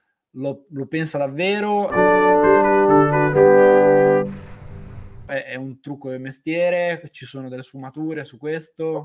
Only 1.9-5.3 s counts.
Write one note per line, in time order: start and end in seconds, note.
1.90 2.41 F#3
1.90 3.31 D4
1.90 2.62 A4
1.90 2.37 D5
2.42 2.88 G3
2.42 2.62 C5
2.62 3.09 G4
2.62 2.86 B4
2.88 3.34 D3
2.88 3.11 A4
3.11 3.34 F#4
3.11 3.34 B4
3.31 4.27 G3
3.31 4.24 B3
3.31 4.27 D4
3.31 4.28 G4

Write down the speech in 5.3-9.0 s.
È, è, un trucco del mestiere? Ci sono delle sfumature su questo?